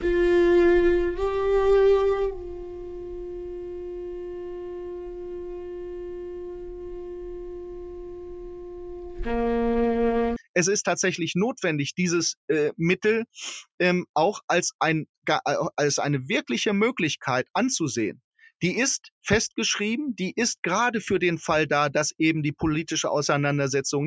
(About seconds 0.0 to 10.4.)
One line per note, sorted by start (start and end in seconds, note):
0.02 1.16 F4
1.16 2.31 G4
2.31 9.23 F4
9.25 10.36 A#3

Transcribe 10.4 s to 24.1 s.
es ist tatsächlich notwendig, dieses äh, Mittel ähm, auch als, ein, äh, als eine wirkliche Möglichkeit anzusehen. Die ist festgeschrieben, die ist gerade für den Fall da, dass eben die politische Auseinandersetzung